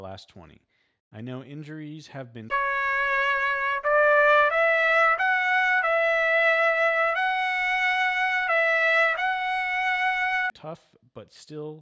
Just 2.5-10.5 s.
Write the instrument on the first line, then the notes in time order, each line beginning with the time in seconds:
trumpet
2.50 C#5
3.83 D5
4.50 E5
5.18 F#5
5.82 E5
7.15 F#5
8.48 E5
9.17 F#5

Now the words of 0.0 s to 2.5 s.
last 20. I know injuries have been